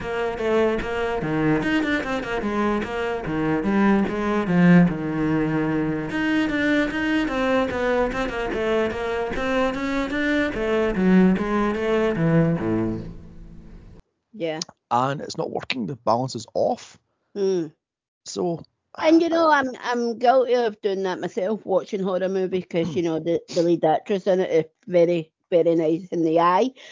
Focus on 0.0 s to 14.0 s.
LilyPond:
\new Staff \with { instrumentName = "cello" } { \time 4/4 \tempo 4 = 148 ais4 a4 ais4 dis4 | dis'8 d'8 c'8 ais8 gis4 ais4 | dis4 g4 gis4 f4 | dis2. dis'4 |
d'4 dis'4 c'4 b4 | c'8 ais8 a4 ais4 c'4 | cis'4 d'4 a4 fis4 | gis4 a4 e4 a,4 | }